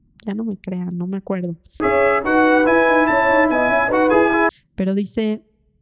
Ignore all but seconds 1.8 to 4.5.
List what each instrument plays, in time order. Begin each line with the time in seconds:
1.80 tuba C#4, trombone G#4, horn C#5, trumpet E5
2.24 tuba D#4, trombone F#4, horn B4, trumpet F#5
2.65 trombone E4, tuba E4, trumpet G#5
2.87 tuba D#4
3.06 tuba C#4, horn C#5, trumpet A5
3.29 tuba D#4
3.49 tuba B3, horn D#5, trumpet G#5
3.69 tuba C#4, horn E5
3.88 tuba D#4, trombone F#4, horn B4, trumpet F#5
4.09 tuba E4, trombone G#4, trumpet G#5
4.32 trombone E4, horn G#4